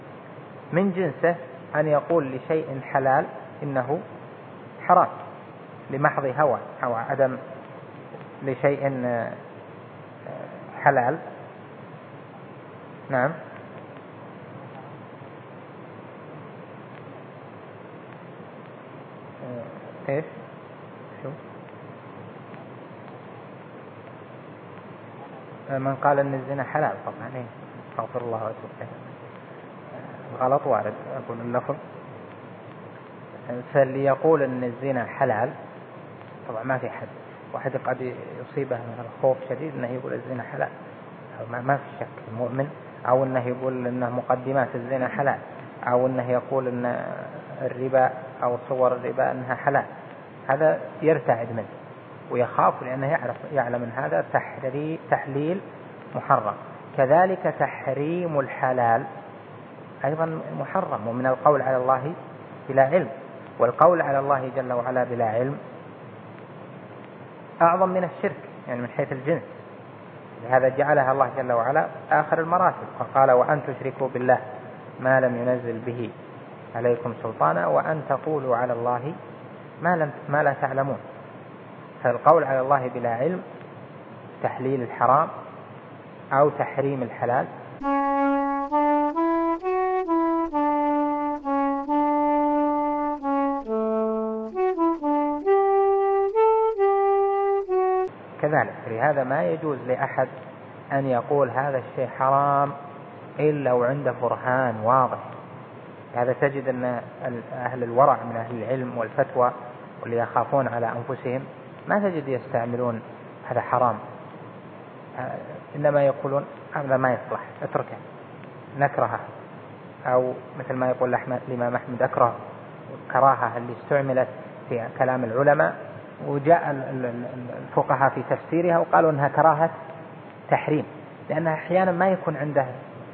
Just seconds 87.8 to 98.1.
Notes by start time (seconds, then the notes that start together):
87.81 C#4
88.69 D4
89.12 E4
89.60 F#4
90.03 E4
90.49 D4
91.40 C#4
91.85 D4
93.19 C#4
93.62 A3
94.52 F#4
94.74 E4
94.98 D4
95.42 G4
96.31 A4
96.73 G4
97.64 F#4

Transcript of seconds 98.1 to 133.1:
كذلك. لهذا ما يجوز لأحد أن يقول هذا الشيء حرام إلا وعنده برهان واضح. هذا تجد أن أهل الورع من أهل العلم والفتوى واللي يخافون على أنفسهم ما تجد يستعملون هذا حرام. إنما يقولون هذا ما يصلح اتركه نكرهه. أو مثل ما يقول الإمام أحمد أكره الكراهة اللي استعملت في كلام العلماء وجاء الفقهاء في تفسيرها وقالوا أنها كراهة تحريم لأنها أحيانا ما يكون عنده